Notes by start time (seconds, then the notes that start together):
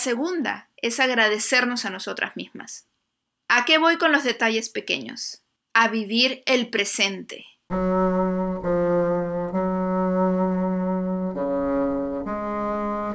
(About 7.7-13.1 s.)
7.70 F#3
8.63 F3
9.52 F#3
11.34 C#3
12.25 G#3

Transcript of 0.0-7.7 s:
segunda es agradecernos a nosotras mismas. ¿A qué voy con los detalles pequeños? A vivir el presente.